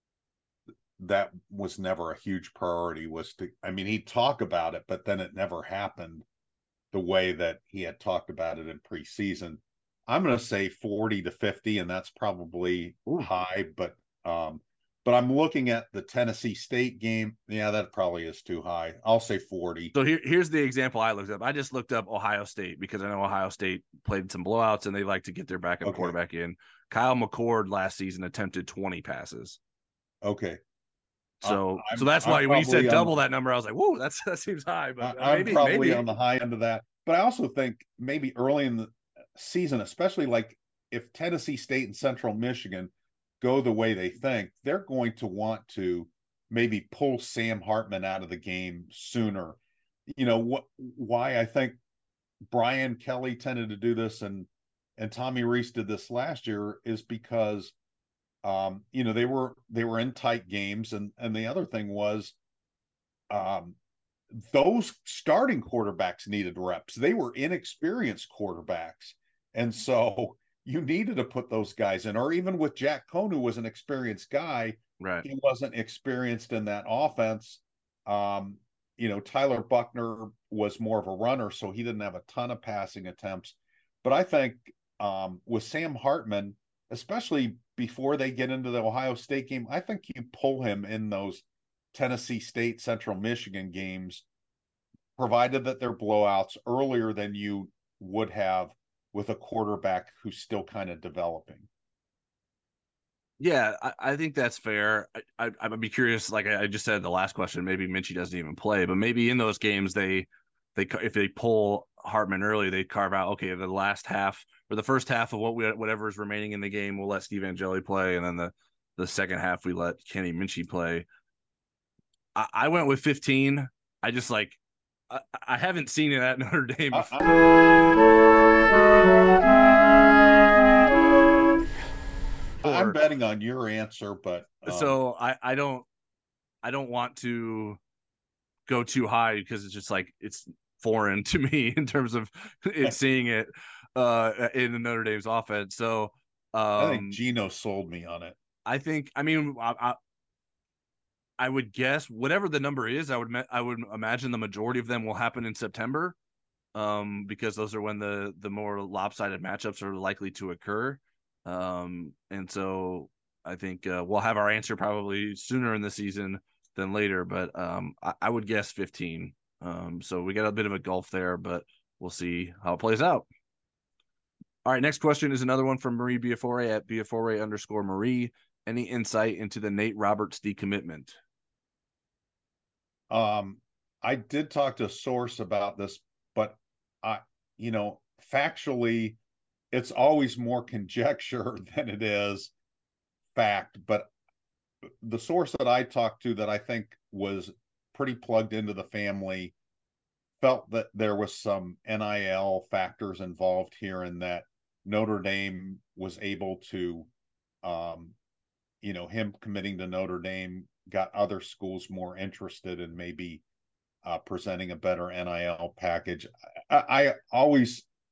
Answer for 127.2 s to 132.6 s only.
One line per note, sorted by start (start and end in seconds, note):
127.20 127.94 E3
127.20 128.68 E4
127.20 127.96 G#4
127.20 127.93 G#5
127.94 128.67 A3
127.94 129.40 A4
127.94 128.67 C#5
128.68 129.02 G#3
128.68 129.41 F#4
128.68 129.04 D#5
129.02 129.39 F#3
129.02 129.23 E5
129.25 129.40 F#5
129.40 130.85 G#3
129.40 129.78 C4
129.40 131.59 G#4
129.40 130.13 E5
129.78 130.52 C#4
130.15 130.88 D#5
130.53 130.90 C4
130.85 131.58 C#3
130.85 131.64 E4
130.85 131.61 C#5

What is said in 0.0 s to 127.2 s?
that was never a huge priority was to I mean he'd talk about it but then it never happened the way that he had talked about it in preseason. I'm going to say 40 to 50 and that's probably Ooh. high but um but I'm looking at the Tennessee State game. Yeah, that probably is too high. I'll say 40. So here, here's the example I looked up. I just looked up Ohio State because I know Ohio State played some blowouts and they like to get their backup okay. quarterback in. Kyle McCord last season attempted 20 passes. Okay. So, I'm, so that's why when you said double that number, I was like, "Whoa, that's that seems high." But uh, I'm maybe, probably maybe. on the high end of that. But I also think maybe early in the season, especially like if Tennessee State and Central Michigan go the way they think, they're going to want to maybe pull Sam Hartman out of the game sooner. You know what? Why I think Brian Kelly tended to do this, and and Tommy Rees did this last year, is because um, you know they were they were in tight games, and and the other thing was, um, those starting quarterbacks needed reps. They were inexperienced quarterbacks, and so you needed to put those guys in, or even with Jack Coan, who was an experienced guy, right? He wasn't experienced in that offense. Um, you know, Tyler Buchner was more of a runner, so he didn't have a ton of passing attempts. But I think um, with Sam Hartman, especially before they get into the Ohio State game, I think you pull him in those Tennessee State, Central Michigan games, provided that they're blowouts earlier than you would have with a quarterback who's still kind of developing. Yeah, I, I, think that's fair. I, I, would be curious, like I just said the last question, maybe Minchey doesn't even play, but maybe in those games they they if they pull Hartman early, they carve out okay the last half or the first half of what we whatever is remaining in the game, we'll let Steve Angeli play, and then the the second half we let Kenny Minchey play. I, I went with fifteen. I just like I, I haven't seen it at Notre Dame before.